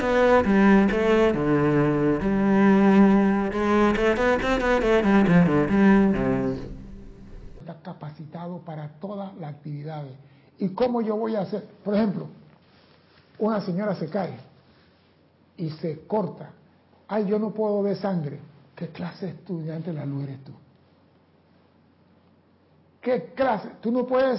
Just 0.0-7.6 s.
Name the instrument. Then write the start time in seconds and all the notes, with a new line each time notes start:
cello
0.00 B3
0.44 G3
0.91 A3
1.34 D3
2.20 G3
3.51 G#3
3.96 A3
4.16 B3
4.42 C4
4.60 B3
4.81 A3
5.03 G3
5.27 F3
5.46 D3
5.69 G3
6.13 C3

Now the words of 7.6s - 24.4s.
estar capacitados para todas las actividades. ¿Y cómo yo voy a hacer? Por ejemplo, una señora se cae y se corta. Ay, yo no puedo ver sangre. ¿Qué clase de estudiante la luz eres tú? ¿Qué clase? ¿Tú no puedes ver